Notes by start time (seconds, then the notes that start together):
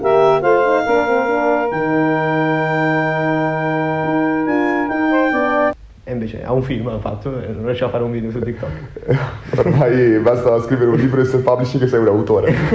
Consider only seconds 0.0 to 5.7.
0.00 A#3 G4 A#4 E5
0.40 A3 F4 C5 F5
0.65 D#4
0.85 A#3 D4 A#4
1.07 C4
1.27 D4
1.70 D#3 D#4 G5
4.03 D#4
4.45 D4 F4 G#5
4.86 D#4 G5
5.10 C5
5.31 B3 D4 D5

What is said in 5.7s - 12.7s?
e invece ha un film ha fatto e non riesce a fare un video su TikTok. Ormai basta scrivere un libro e essere publishing che sei un autore.